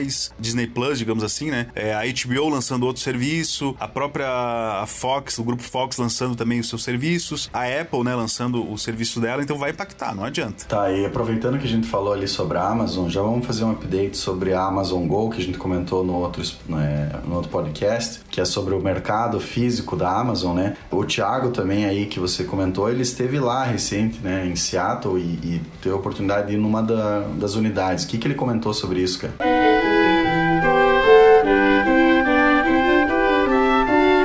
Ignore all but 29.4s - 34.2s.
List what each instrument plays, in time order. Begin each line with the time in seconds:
29.40 tuba B3, viola D#4, oboe B4, flute F#5
29.62 tuba A3
29.80 tuba G#3, viola E4, flute G#5
30.02 tuba F#3
30.23 tuba E3, flute G5
30.62 tuba B3, viola G4, oboe C5
31.03 tuba A3, viola A4, flute F#5
31.43 tuba G3, viola D4, oboe B4, flute G5
31.84 tuba C4, viola E4, oboe C5
32.24 tuba B3, viola D4, oboe D5
32.63 tuba C4, viola E4, oboe C5
32.83 tuba D4, viola F4
33.08 tuba E4, viola G4, oboe B4
33.26 tuba D4
33.45 tuba C4, oboe E5, flute A5
33.85 tuba D4, viola F#4, oboe F5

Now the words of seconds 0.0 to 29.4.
Disney Plus, digamos assim, né? É, a HBO lançando outro serviço, a própria Fox, o grupo Fox lançando também os seus serviços, a Apple, né, lançando o serviço dela, então vai impactar, não adianta. Tá, e aproveitando que a gente falou ali sobre a Amazon, já vamos fazer um update sobre a Amazon Go, que a gente comentou no outro, né, no outro podcast, que é sobre o mercado físico da Amazon, né? O Thiago também aí que você comentou, ele esteve lá recente, né, em Seattle e, e teve a oportunidade de ir numa da, das unidades. O que, que ele comentou sobre isso, cara?